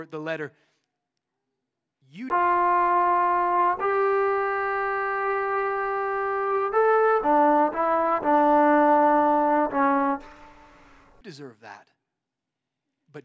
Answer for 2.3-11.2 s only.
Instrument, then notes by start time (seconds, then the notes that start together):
trombone
2.30 F4
3.80 G4
6.72 A4
7.22 D4
7.72 E4
8.22 D4
9.70 C#4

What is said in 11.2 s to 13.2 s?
deserve that but